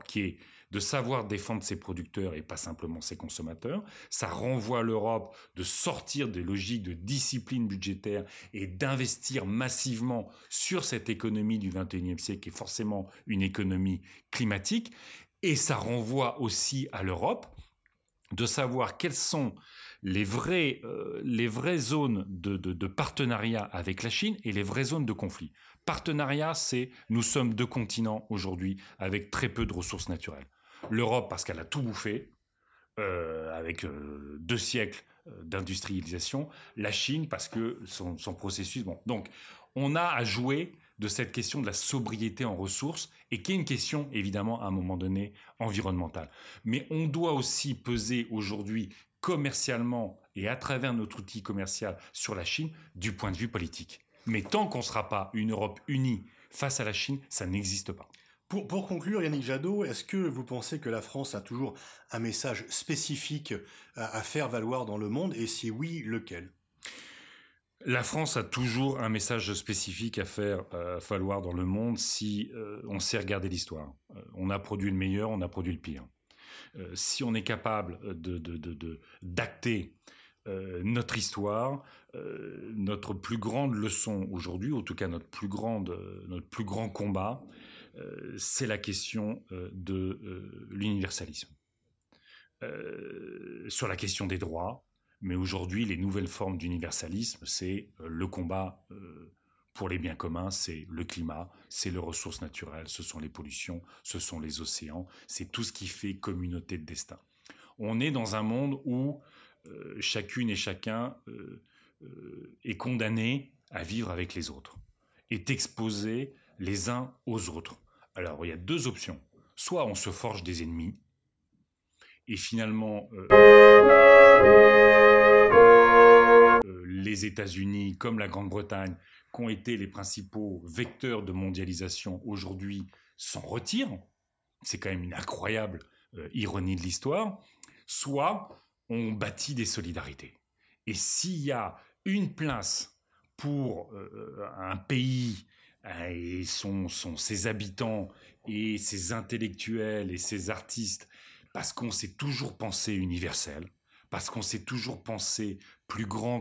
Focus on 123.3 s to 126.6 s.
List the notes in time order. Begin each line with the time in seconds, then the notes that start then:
123.30 G#3 G#4 C5 D#5
123.82 C#4 C#5 E5
124.39 G#3 C5 D#5
125.50 A#3 F4 A#4 C#5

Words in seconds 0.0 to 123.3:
qui est de savoir défendre ses producteurs et pas simplement ses consommateurs. Ça renvoie à l'Europe de sortir des logiques de discipline budgétaire et d'investir massivement sur cette économie du 21e siècle qui est forcément une économie climatique. Et ça renvoie aussi à l'Europe de savoir quelles sont les vraies, euh, les vraies zones de, de, partenariat avec la Chine et les vraies zones de conflit. Partenariat, c'est nous sommes deux continents aujourd'hui avec très peu de ressources naturelles. L'Europe parce qu'elle a tout bouffé, euh, avec euh, deux siècles euh, d'industrialisation. La Chine parce que son, son processus. Bon, donc on a à jouer de cette question de la sobriété en ressources et qui est une question évidemment à un moment donné environnementale. Mais on doit aussi peser aujourd'hui commercialement et à travers notre outil commercial sur la Chine du point de vue politique. Mais tant qu'on ne sera pas une Europe unie face à la Chine, ça n'existe pas. Pour, pour conclure, Yannick Jadot, est-ce que vous pensez que la France a toujours un message spécifique à, faire valoir dans le monde? Et si oui, lequel? La France a toujours un message spécifique à faire euh, valoir dans le monde si euh, on sait regarder l'histoire. Euh, on a produit le meilleur, on a produit le pire. si on est capable de d'acter euh, notre histoire, euh, notre plus grande leçon aujourd'hui, en tout cas notre plus grande, euh, notre plus grand combat, c'est la question de l'universalisme. sur la question des droits, mais aujourd'hui, les nouvelles formes d'universalisme, c'est le combat pour les biens communs, c'est le climat, c'est les ressources naturelles, ce sont les pollutions, ce sont les océans, c'est tout ce qui fait communauté de destin. On est dans un monde où euh, chacune et chacun euh, euh, est condamné à vivre avec les autres, est exposé les uns aux autres. Alors il y a deux options. Soit on se forge des ennemis, et finalement